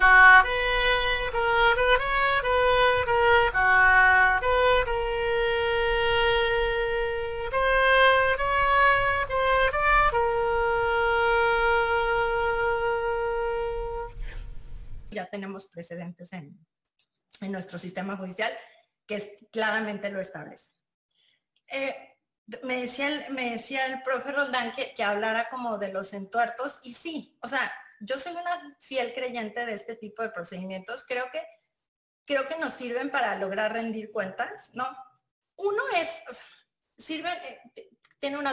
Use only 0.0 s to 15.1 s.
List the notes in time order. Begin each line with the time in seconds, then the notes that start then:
0.00 F#4
0.43 B4
1.33 A#4
1.76 B4
1.98 C#5
2.42 B4
3.06 A#4
3.53 F#4
4.41 B4
4.85 A#4
7.52 C5
8.37 C#5
9.29 C5
9.71 D5
10.12 A#4